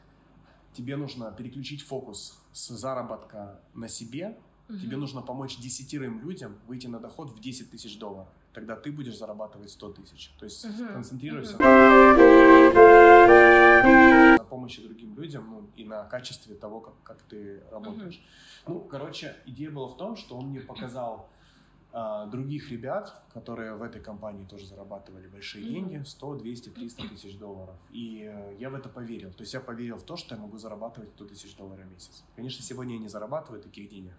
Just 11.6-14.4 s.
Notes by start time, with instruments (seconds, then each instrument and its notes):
11.60 tuba C4, viola G4, trumpet C5, flute E5
11.90 flute D5
12.15 tuba A#3, viola E4, trumpet G4, flute C5
12.70 tuba A3, viola F4, trumpet C5, flute F5
13.25 tuba A#3, trumpet D5, flute G5
13.82 tuba C4, viola E4, trumpet C5
14.11 trumpet A#4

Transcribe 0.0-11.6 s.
тебе нужно переключить фокус с заработка на себе, угу. тебе нужно помочь десятерым людям выйти на доход в 10 тысяч долларов. Тогда ты будешь зарабатывать 100 тысяч. То есть угу. концентрируйся угу.